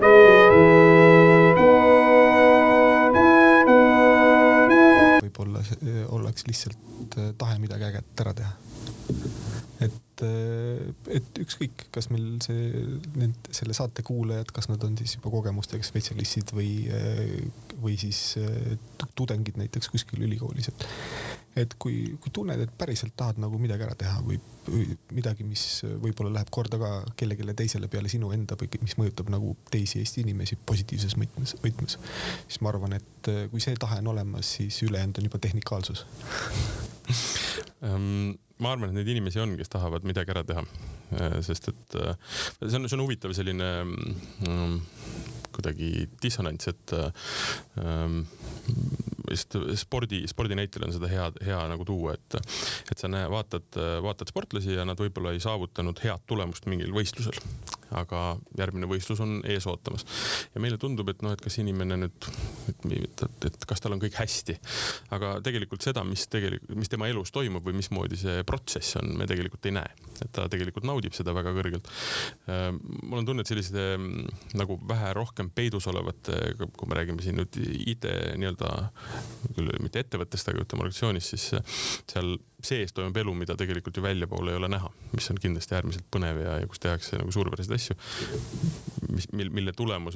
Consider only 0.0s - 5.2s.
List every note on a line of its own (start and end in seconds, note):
0.00 0.25 G#3
0.00 1.56 G#4
0.00 5.20 B4
0.00 0.50 D#5
0.25 0.51 F#3
0.50 1.55 E3
0.50 1.54 E5
1.55 3.14 B3
1.55 3.12 D#4
1.55 3.12 F#5
3.12 3.64 E4
3.12 3.66 E4
3.12 3.65 G#5
3.66 4.68 B3
3.66 4.71 D#4
3.66 4.69 F#5
4.68 4.94 E4
4.68 5.20 G#5
4.94 5.20 D#4